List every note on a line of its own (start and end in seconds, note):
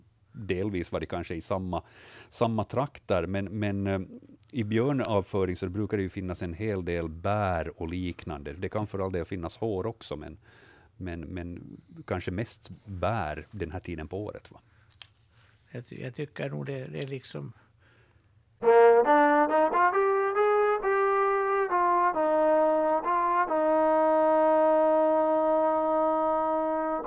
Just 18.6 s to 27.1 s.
18.62 19.04 A#3
19.04 19.49 D4
19.49 19.71 D#4
19.73 19.92 F4
19.92 20.35 G4
20.35 20.79 G#4
20.82 21.69 G4
21.69 22.14 F4
22.14 23.03 D#4
23.04 23.48 F4
23.48 27.03 D#4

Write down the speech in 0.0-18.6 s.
delvis varit kanske i samma, samma trakter, men, men eh, i björnavföring så brukar det ju finnas en hel del bär och liknande. Det kan för all del finnas hår också, men, men, men kanske mest bär den här tiden på året. Va? Jag, ty- jag tycker nog det, det är liksom...